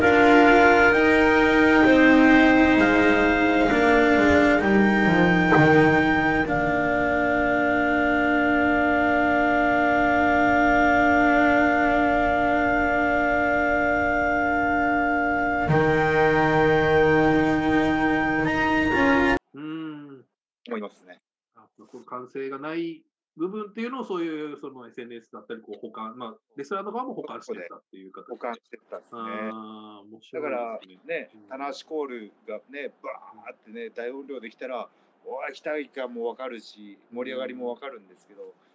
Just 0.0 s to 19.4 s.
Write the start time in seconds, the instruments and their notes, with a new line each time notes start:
0.00 double bass D4, cello F4, clarinet A#4 F5
0.91 double bass D#4, cello D#4, clarinet G5
1.84 double bass C4, clarinet C5
2.77 double bass G#3, clarinet F5
3.68 double bass A#3, cello D4, clarinet A#4
4.17 double bass G#3
4.59 double bass G3, cello D#4, clarinet G5
5.05 double bass F3
5.55 double bass D#3
6.46 double bass A#3, cello D4, clarinet F5
15.68 double bass D#3, cello D#4, clarinet G5
18.45 double bass D#4, clarinet A#5
18.92 double bass C#4, cello F4